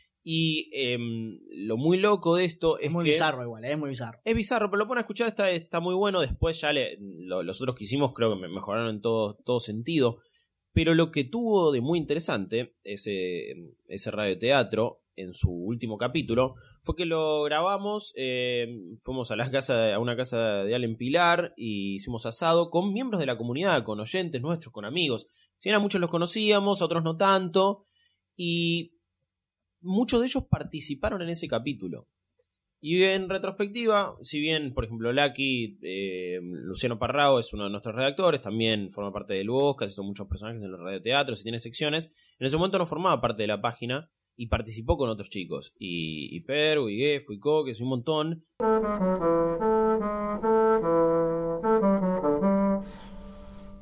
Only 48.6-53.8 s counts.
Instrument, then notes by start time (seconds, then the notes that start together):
bassoon
48.60 A3
48.81 G#3
48.99 F#3
49.18 E3
49.59 A3
49.98 G#3
50.41 A3
50.80 E3
51.62 A3
51.80 G3
52.00 F#3
52.21 D3
52.40 G3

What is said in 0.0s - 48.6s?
y em, lo muy loco de esto es, Es muy que bizarro igual, eh, es muy bizarro. es bizarro, pero lo pone a escuchar, está, está muy bueno. Después ya le, lo- los otros que hicimos creo que me mejoraron en todo, todo sentido. Pero lo que tuvo de muy interesante ese, ese radioteatro en su último capítulo fue que lo grabamos, eh, fuimos a, la casa, a una casa de Allen Pilar y hicimos asado con miembros de la comunidad, con oyentes nuestros, con amigos. Si bien a muchos los conocíamos, otros no tanto. Y muchos de ellos participaron en ese capítulo. Y en retrospectiva, si bien, por ejemplo, Lucky, eh, Luciano Parrao es uno de nuestros redactores, también forma parte del Bosca, hizo muchos personajes en los radioteatros y tiene secciones, en ese momento no formaba parte de la página y participó con otros chicos. Y, y Peru, y Gefo, y Coque, un montón,